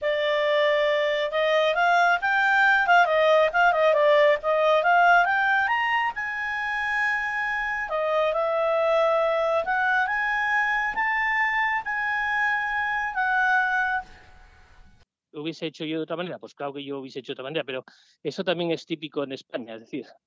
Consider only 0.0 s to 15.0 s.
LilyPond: \new Staff \with { instrumentName = "clarinet" } { \time 4/4 \tempo 4 = 137 d''2. dis''4 | f''4 g''4. f''8 dis''4 | f''8 dis''8 d''4 dis''4 f''4 | g''4 ais''4 gis''2~ |
gis''2 dis''4 e''4~ | e''2 fis''4 gis''4~ | gis''4 a''2 gis''4~ | gis''2 fis''2 | }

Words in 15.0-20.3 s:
hubiese hecho yo de otra manera, pues claro que yo hubiese hecho de otra manera, pero eso también es típico en España, es decir,